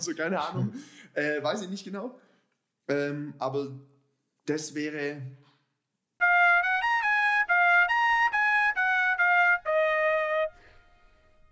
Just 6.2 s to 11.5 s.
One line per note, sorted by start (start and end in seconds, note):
6.20 6.62 F5
6.62 6.81 F#5
6.81 7.02 A#5
7.02 7.45 G#5
7.48 7.88 F5
7.88 8.31 A#5
8.31 8.74 G#5
8.75 9.17 F#5
9.17 9.60 F5
9.65 10.51 D#5